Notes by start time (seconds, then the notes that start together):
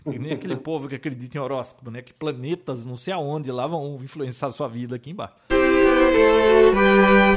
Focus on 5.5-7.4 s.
5.50 C4 E4 G4 C5
5.83 B3
6.12 A3 A4
6.46 F#4
6.71 G3 G4 B4 G5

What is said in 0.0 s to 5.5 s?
Que nem aquele povo que acredita em horóscopo, né? Que planetas, não sei aonde, lá vão influenciar a sua vida aqui embaixo.